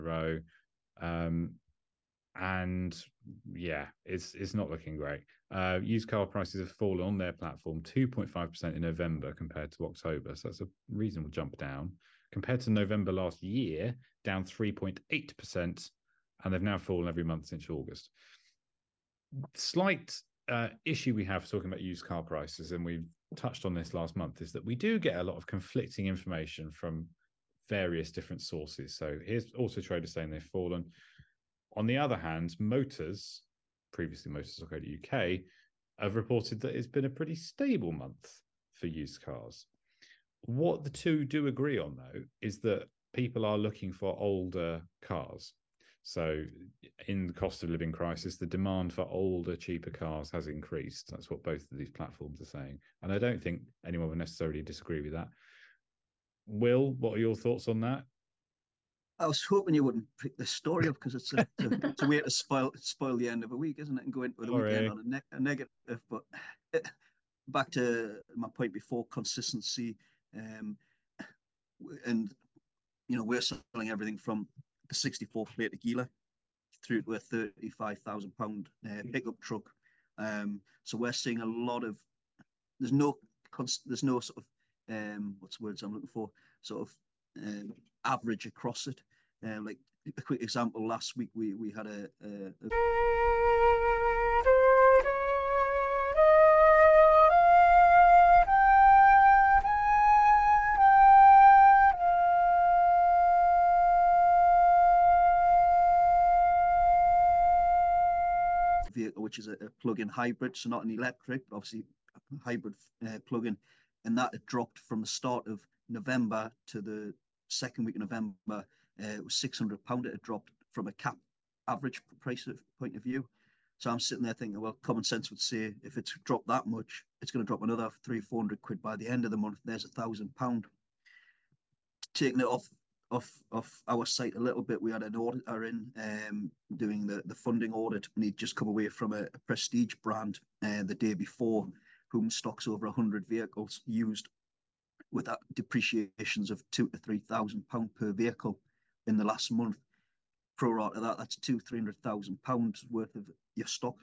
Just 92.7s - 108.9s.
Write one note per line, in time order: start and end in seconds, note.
92.70 94.43 A#4
94.44 95.02 C5
95.03 96.15 C#5
96.15 97.29 D#5
97.29 98.44 F5
98.46 99.61 G5
99.63 100.77 G#5
100.77 101.92 G5
101.92 108.84 F5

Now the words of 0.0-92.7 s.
row. Um, and yeah, it's it's not looking great. Uh, used car prices have fallen on their platform 2.5% in November compared to October. So that's a reasonable jump down. Compared to November last year, down 3.8%, and they've now fallen every month since August. Slight uh, issue we have talking about used car prices, and we've touched on this last month, is that we do get a lot of conflicting information from various different sources. So here's Auto Trader saying they've fallen. On the other hand, Motors, previously Motors.co.uk, have reported that it's been a pretty stable month for used cars. What the two do agree on, though, is that people are looking for older cars. So, in the cost of living crisis, the demand for older, cheaper cars has increased. That's what both of these platforms are saying. And I don't think anyone would necessarily disagree with that. Will, what are your thoughts on that? I was hoping you wouldn't pick this story up because it's a, it's a, it's a way to spoil spoil the end of a week, isn't it? And go into the Sorry. weekend on a, ne- a negative. But eh, back to my point before, consistency, um, and you know we're selling everything from the 64 plate Agila through to a 35 thousand pound uh, pickup truck. Um, so we're seeing a lot of there's no there's no sort of um, what's the words I'm looking for sort of um, average across it. Um, like a quick example, last week we we had a a,